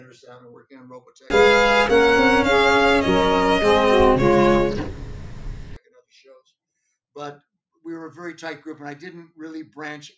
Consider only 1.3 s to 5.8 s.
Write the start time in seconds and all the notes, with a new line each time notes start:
1.30 G#3 G#4 B4 F5
1.88 A#3 C#4 A#4 F#5
2.17 C4
2.42 C#4 G#4 F5
3.01 F#3 A#4 D#5
3.61 G#3 C4 G#4
3.88 F#4
4.15 C#3 G#3 F4 C#5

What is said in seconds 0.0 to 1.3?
Intersound and working on Robotech